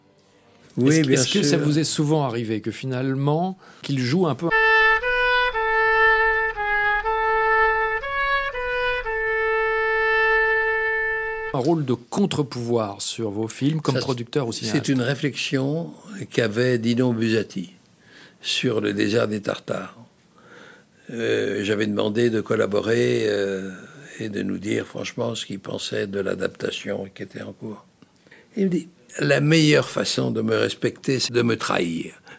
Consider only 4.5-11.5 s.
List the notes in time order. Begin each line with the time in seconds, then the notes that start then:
4.50 A4
5.01 B4
5.53 A4
6.55 G#4
7.03 A4
8.01 C#5
8.53 B4
9.04 A4